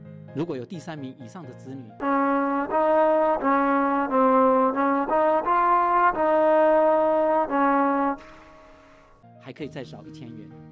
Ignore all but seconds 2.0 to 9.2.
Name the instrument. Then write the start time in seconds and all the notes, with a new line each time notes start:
trombone
2.00 C#4
2.70 D#4
3.40 C#4
4.09 C4
4.73 C#4
5.09 D#4
5.45 F4
6.14 D#4
7.48 C#4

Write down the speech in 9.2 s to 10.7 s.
还可以再少一千元。